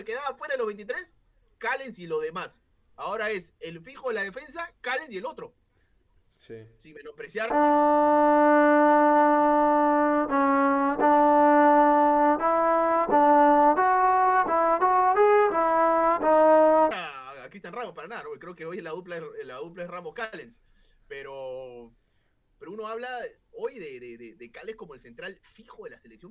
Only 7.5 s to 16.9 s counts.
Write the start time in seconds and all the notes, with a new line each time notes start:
7.50 D4
10.28 C#4
11.00 D4
12.39 E4
13.10 D4
13.76 F#4
14.47 E4
14.80 F#4
15.15 G#4
15.51 E4
16.21 D#4